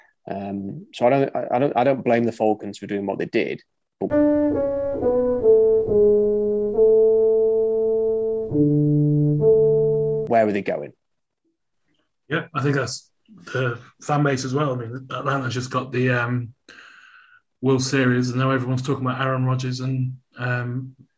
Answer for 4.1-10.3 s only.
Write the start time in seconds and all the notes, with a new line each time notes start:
4.10 D4
4.53 C#4
5.01 B3
5.41 A3
5.88 G#3
6.73 A3
8.51 D3
9.39 A3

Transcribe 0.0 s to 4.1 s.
Um, so I don't I don't I don't blame the Falcons for doing what they did but